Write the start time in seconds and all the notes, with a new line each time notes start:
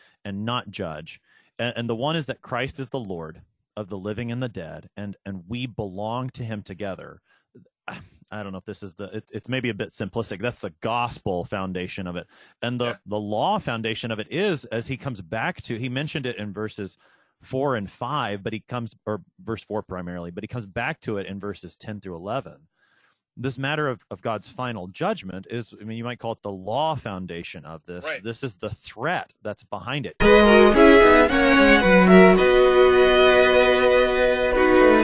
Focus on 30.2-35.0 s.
30.20 G#3 G#4 B4 D#5
30.43 F#4 A#4
30.73 C#4 E4 G#4 E5
31.00 B3 D#4
31.28 A#3 C#4 C#5 F#5
31.57 G#3
31.80 F#3 F#4 B4
32.07 A#4 E5
32.37 B3 B4 D#5
34.51 D#4 F#4 B4
34.79 A3